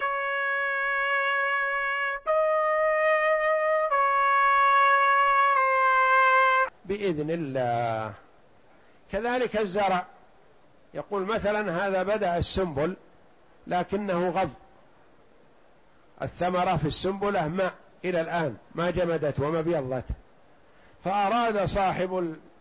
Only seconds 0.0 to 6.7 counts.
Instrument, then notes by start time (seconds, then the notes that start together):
trumpet
0.00 C#5
2.26 D#5
3.90 C#5
5.55 C5